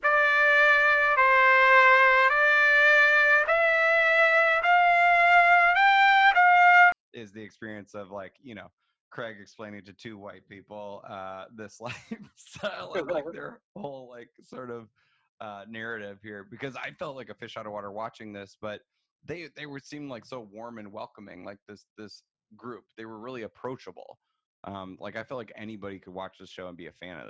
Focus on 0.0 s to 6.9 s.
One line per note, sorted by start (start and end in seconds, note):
0.03 1.16 D5
1.16 2.29 C5
2.29 3.45 D5
3.47 4.62 E5
4.62 5.75 F5
5.75 6.33 G5
6.35 6.92 F5